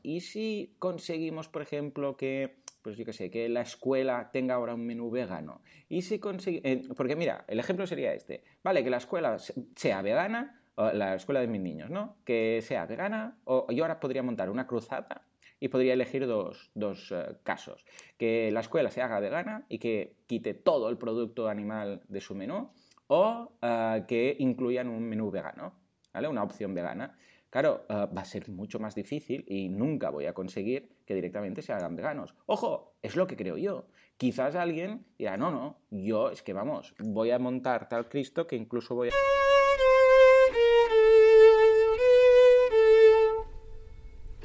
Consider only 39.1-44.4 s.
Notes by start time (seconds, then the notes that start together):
39.10 C#5
39.77 C5
40.53 A#4
40.89 A4
41.98 B4
42.69 A4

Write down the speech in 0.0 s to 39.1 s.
¿y si conseguimos, por ejemplo, que pues yo qué sé, que la escuela tenga ahora un menú vegano. Y si consigue, eh, porque mira, el ejemplo sería este, vale, que la escuela sea vegana, la escuela de mis niños, ¿no? Que sea vegana, o yo ahora podría montar una cruzada y podría elegir dos, eh, casos. Que la escuela se haga vegana y que quite todo el producto animal de su menú, o eh, que incluyan un menú vegano, ¿vale? Una opción vegana. Claro, eh, va a ser mucho más difícil y nunca voy a conseguir que directamente se hagan veganos. Ojo, es lo que creo yo. Quizás alguien dirá, no, no, yo es que vamos, voy a montar tal Cristo que incluso voy